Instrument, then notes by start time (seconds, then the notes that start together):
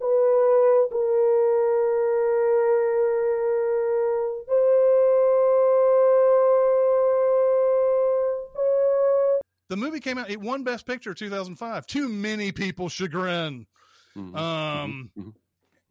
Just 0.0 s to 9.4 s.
horn
0.00 B4
0.91 A#4
4.47 C5
8.54 C#5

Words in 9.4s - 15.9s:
the movie came out. It won Best Picture 2005. Too many people chagrin. Mhm. Um, Mhm.